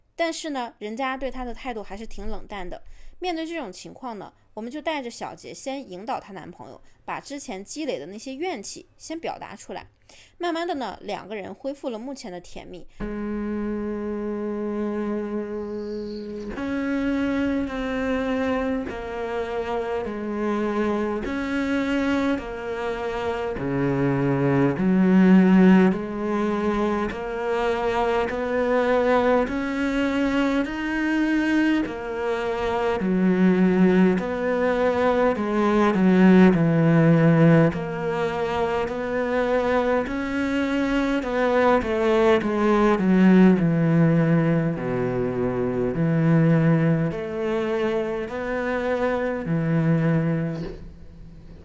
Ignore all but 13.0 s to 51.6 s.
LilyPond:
\new Staff \with { instrumentName = "cello" } { \time 4/4 \tempo 4 = 51 gis2. cis'4 | c'4 ais4 gis4 cis'4 | ais4 cis4 fis4 gis4 | ais4 b4 cis'4 dis'4 |
ais4 fis4 b4 gis8 fis8 | e4 ais4 b4 cis'4 | b8 a8 gis8 fis8 e4 b,4 | e4 a4 b4 e4 | }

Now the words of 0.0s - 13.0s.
但是呢，人家对他的态度还是挺冷淡的。面对这种情况呢，我们就带着小杰先引导她男朋友，把之前积累的那些怨气先表达出来。慢慢的呢，两个人恢复了目前的甜蜜，